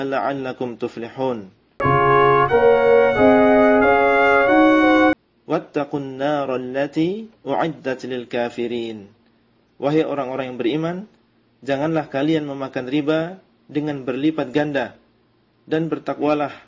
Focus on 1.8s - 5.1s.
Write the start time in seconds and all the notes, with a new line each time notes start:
1.80 C#3 F4 G#4 C#5
2.48 A#3 A#4 C#5 F#5
3.15 C4 G#4 D#5
3.81 C#4 C#5 F5
4.47 D#4 F#4 F#5
4.81 C5